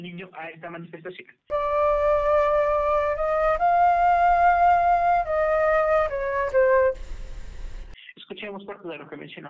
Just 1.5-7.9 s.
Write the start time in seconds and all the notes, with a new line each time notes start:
1.50 D5
3.16 D#5
3.58 F5
5.25 D#5
6.09 C#5
6.52 C5